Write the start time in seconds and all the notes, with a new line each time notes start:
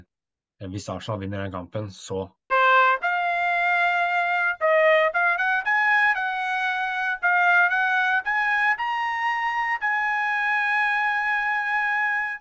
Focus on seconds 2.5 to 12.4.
2.50 C5
3.01 F5
4.60 D#5
5.13 F5
5.37 F#5
5.64 G#5
6.15 F#5
7.21 F5
7.69 F#5
8.24 G#5
8.77 A#5
9.80 G#5